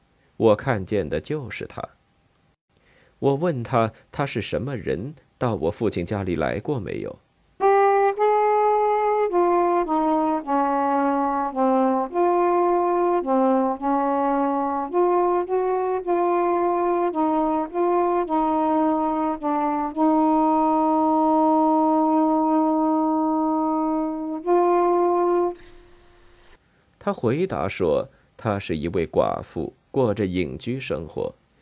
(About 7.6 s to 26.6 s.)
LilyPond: \new Staff \with { instrumentName = "saxophone" } { \time 4/4 \tempo 4 = 107 g'4 gis'2 f'4 | dis'4 cis'2 c'4 | f'2 c'4 cis'4~ | cis'4 f'4 fis'4 f'4~ |
f'4 dis'4 f'4 dis'4~ | dis'4 d'4 dis'2~ | dis'1~ | dis'2 f'2 | }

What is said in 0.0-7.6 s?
我看见的就是她。我问她，她是什么人，到我父亲家里来过没有？